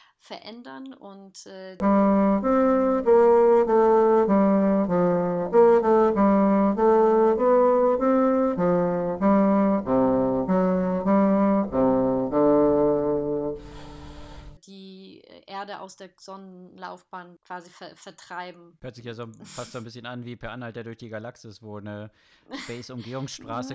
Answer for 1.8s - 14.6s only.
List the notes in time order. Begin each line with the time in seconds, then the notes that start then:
1.80 G3
2.41 C4
3.05 A#3
3.66 A3
4.27 G3
4.87 F3
5.51 A#3
5.81 A3
6.15 G3
6.75 A3
7.36 B3
7.98 C4
8.56 F3
9.20 G3
9.84 C3
10.47 F#3
11.04 G3
11.71 C3
12.30 D3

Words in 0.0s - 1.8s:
verändern und äh,